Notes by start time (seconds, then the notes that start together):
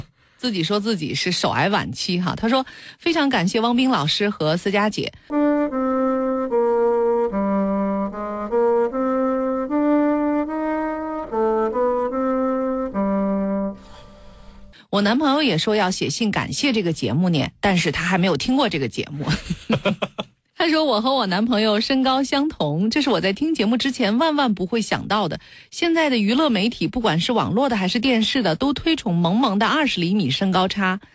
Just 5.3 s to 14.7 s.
5.30 D4
5.70 C4
6.49 A#3
7.30 G3
8.11 G#3
8.49 A#3
8.90 C4
9.68 D4
10.46 D#4
11.30 A3
11.71 B3
12.10 C4
12.93 G3